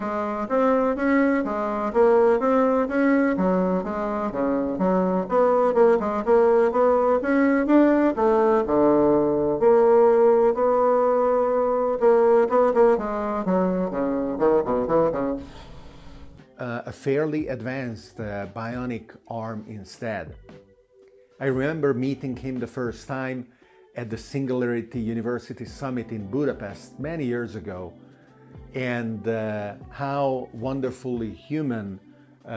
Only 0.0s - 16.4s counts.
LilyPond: \new Staff \with { instrumentName = "bassoon" } { \time 4/4 \tempo 4 = 125 gis4 c'4 cis'4 gis4 | ais4 c'4 cis'4 fis4 | gis4 cis4 fis4 b4 | ais8 gis8 ais4 b4 cis'4 |
d'4 a4 d2 | ais2 b2~ | b4 ais4 b8 ais8 gis4 | fis4 cis4 dis8 b,8 e8 cis8 | }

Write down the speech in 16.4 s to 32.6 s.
uh, a fairly advanced uh, bionic arm instead. I remember meeting him the first time at the Singularity University Summit in Budapest many years ago, and uh, how wonderfully human